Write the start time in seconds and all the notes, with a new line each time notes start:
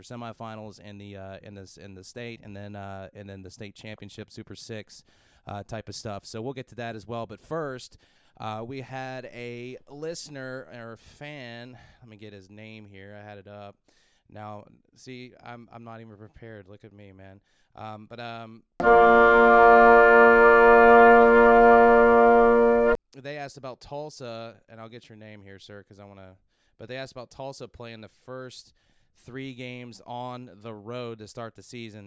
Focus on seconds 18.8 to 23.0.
18.80 A#3 F4 D5